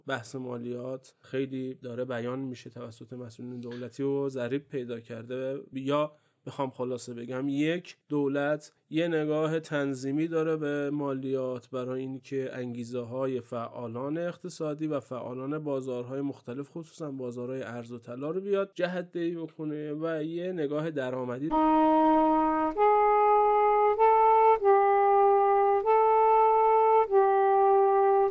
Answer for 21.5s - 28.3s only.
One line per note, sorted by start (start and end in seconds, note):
21.50 22.73 D#4
22.75 23.96 G#4
23.96 24.58 A4
24.59 25.82 G4
25.82 27.06 A4
27.07 28.30 G4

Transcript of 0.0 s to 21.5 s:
بحث مالیات خیلی داره بیان میشه توسط مسئولین دولتی و ضریب پیدا کرده یا بخوام خلاصه بگم یک دولت یه نگاه تنظیمی داره به مالیات برای اینکه انگیزه های فعالان اقتصادی و فعالان بازارهای مختلف خصوصا بازارهای ارز و طلا رو بیاد جهت دهی بکنه و یه نگاه درآمدی